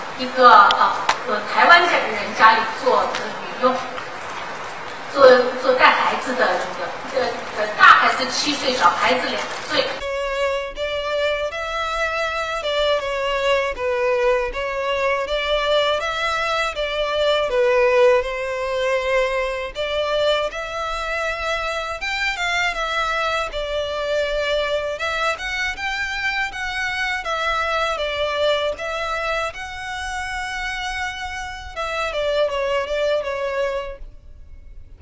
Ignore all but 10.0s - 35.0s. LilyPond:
\new Staff \with { instrumentName = "violin" } { \time 4/4 \tempo 4 = 80 cis''4 d''4 e''4. d''8 | cis''4 b'4 cis''4 d''4 | e''4 d''4 b'4 c''4~ | c''4 d''4 e''2 |
g''8 f''8 e''4 d''2 | e''8 fis''8 g''4 fis''4 e''4 | d''4 e''4 fis''2~ | fis''4 e''8 d''8 cis''8 d''8 cis''4 | }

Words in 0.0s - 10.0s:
一个呃呃台湾家人家里做女佣，做做带孩子的那个呃呃大孩子七岁，小孩子两岁。